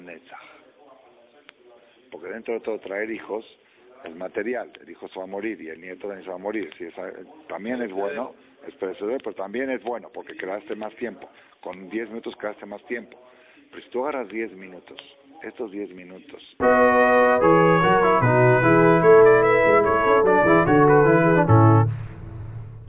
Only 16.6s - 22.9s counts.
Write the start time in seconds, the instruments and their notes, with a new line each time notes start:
16.60 tuba B3, trombone F#4, horn B4, trumpet D#5
17.40 tuba E3, trombone G#4, trumpet C#5
17.81 tuba F#3, trombone F#4, horn A#4
18.03 trombone E4
18.20 tuba B2, trombone D#4, horn F#4, trumpet B4
18.61 tuba E3, trombone E4, horn G#4
19.00 tuba A3, horn A4, trumpet C#5
19.25 trumpet D5
19.41 horn B4, trumpet E5
19.65 tuba G#3
19.83 tuba A3, horn A4, trumpet C#5
20.05 tuba C#4
20.22 tuba F#3, trombone D4, trumpet D5
20.43 tuba E3, trombone E4, horn G#4
20.64 tuba D3, trombone F#4, horn A4, trumpet C#5
20.88 trumpet B4
21.05 tuba E3, trombone E4
21.23 horn G#4
21.35 trombone D4
21.46 tuba A2, trombone C#4, horn E4, trumpet A4